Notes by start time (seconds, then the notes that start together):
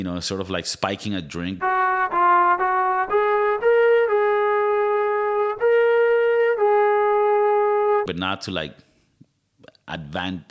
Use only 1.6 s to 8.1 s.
1.61 F#4
2.11 F4
2.58 F#4
3.10 G#4
3.61 A#4
4.08 G#4
5.59 A#4
6.57 G#4